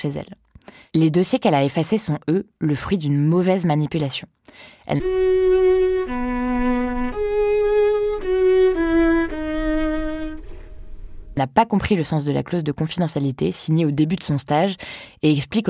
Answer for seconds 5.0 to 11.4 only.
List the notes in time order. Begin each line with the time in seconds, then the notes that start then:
5.00 F#4
6.07 B3
7.12 G#4
8.22 F#4
8.75 E4
9.30 D#4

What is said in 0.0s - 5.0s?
chez elle. Les dossiers qu'elle a effacés sont, eux, le fruit d'une mauvaise manipulation. Elle